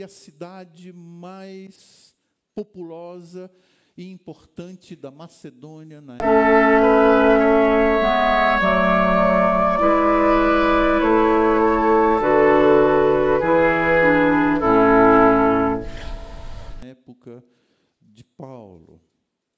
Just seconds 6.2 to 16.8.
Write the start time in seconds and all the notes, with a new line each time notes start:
6.20 A3 C#4 A4 E5
6.81 B4
7.39 C#5
8.00 G#3 B3
8.60 F#3 A3 D5
9.79 G#3 E4 B4
10.99 A3 C#5
11.61 A4
12.20 D3 F#4 B4
13.39 E3 E4 G#4
14.01 D4
14.59 A2 C#4 E4 A4